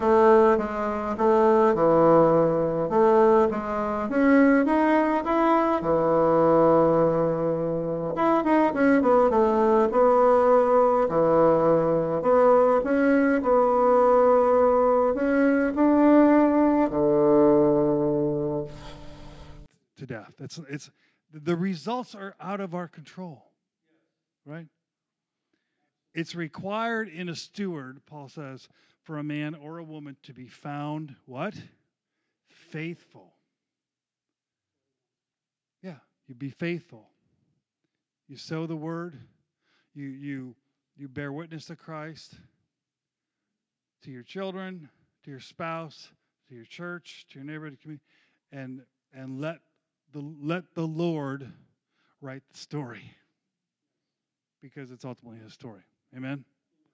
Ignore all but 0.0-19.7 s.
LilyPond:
\new Staff \with { instrumentName = "bassoon" } { \time 4/4 \tempo 4 = 103 a4 gis4 a4 e4~ | e4 a4 gis4 cis'4 | dis'4 e'4 e2~ | e2 e'8 dis'8 cis'8 b8 |
a4 b2 e4~ | e4 b4 cis'4 b4~ | b2 cis'4 d'4~ | d'4 d2. | }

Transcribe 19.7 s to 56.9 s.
to death. It's, it's, the results are out of our control, right? It's required in a steward, Paul says, for a man or a woman to be found what? Faithful. Yeah, you be faithful. You sow the word, you you you bear witness to Christ to your children, to your spouse, to your church, to your neighborhood community, and and let the let the Lord write the story. Because it's ultimately his story. Amen.